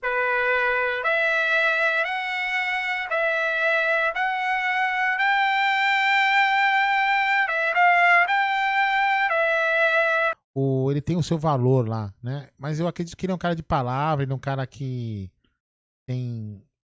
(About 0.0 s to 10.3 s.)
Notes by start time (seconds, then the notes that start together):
0.03 B4
1.03 E5
2.04 F#5
3.10 E5
4.14 F#5
5.18 G5
7.47 E5
7.74 F5
8.27 G5
9.29 E5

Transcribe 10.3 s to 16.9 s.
o, ele tem o seu valor lá, né? Mas eu acredito que ele é um cara de palavra, ele é um cara que tem.